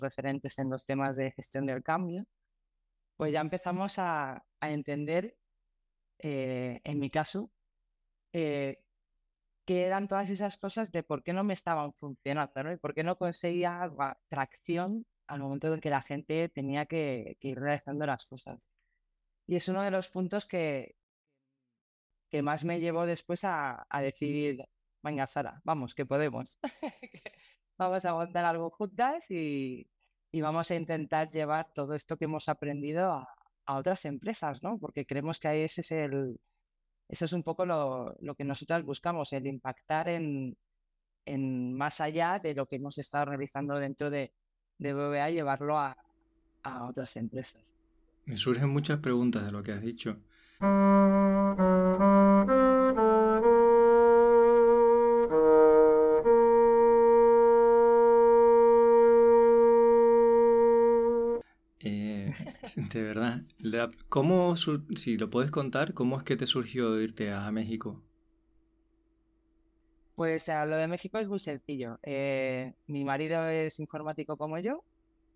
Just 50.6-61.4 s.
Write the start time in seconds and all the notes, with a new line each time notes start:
50.61 G3
51.57 F#3
51.98 G3
52.46 C4
52.95 A3
53.41 A#3
55.29 D#3
56.23 A#3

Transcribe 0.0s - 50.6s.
referentes en los temas de gestión del cambio, pues ya empezamos a, entender, eh, en mi caso, eh, que eran todas esas cosas de por qué no me estaban funcionando. Y por qué no conseguía tracción al momento en que la gente tenía que, ir realizando las cosas. Y es uno de los puntos que, que más me llevó después a, a decir, venga, Sara, vamos, que podemos. vamos a montar algo juntas y, y, vamos a intentar llevar todo esto que hemos aprendido a, a otras empresas, ¿no? Porque creemos que ese es el, eso es un poco lo, lo que nosotros buscamos, el impactar en, en, más allá de lo que hemos estado realizando dentro de, de BBA, llevarlo a, a otras empresas. Me surgen muchas preguntas de lo que has dicho.